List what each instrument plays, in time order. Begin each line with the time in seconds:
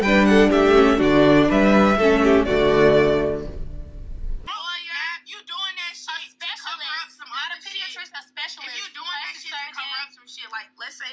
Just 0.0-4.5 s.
0.00 cello G3, viola D4, violin B4 G5
0.25 violin A4 F#5
0.49 cello A3, violin G4 E5
0.75 viola C#4
0.97 cello D3, viola D4, violin F#4 D5
1.48 cello G3, violin B4 E5
1.96 cello A3, viola C#4, violin A4
2.23 violin G4
2.44 cello D3, viola A3, violin F#4 D5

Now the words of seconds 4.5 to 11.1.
lawyer, Matt, you doing that a shit to cover up specialist, some not a other shit. pediatrician, a specialist. If you doing that plastic shit to cover surgeon. up some shit, like let's say